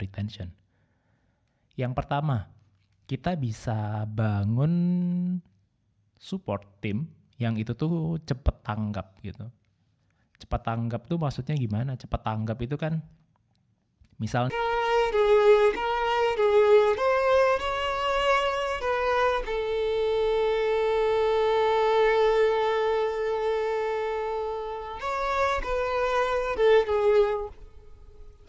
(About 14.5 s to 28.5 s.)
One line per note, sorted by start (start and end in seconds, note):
14.50 15.12 A#4
15.12 15.73 G#4
15.75 16.36 A#4
16.36 16.97 G#4
16.97 17.59 C5
17.59 18.81 C#5
18.81 19.43 B4
19.45 25.00 A4
25.00 25.61 C#5
25.63 26.56 B4
26.56 26.86 A4
26.86 27.48 G#4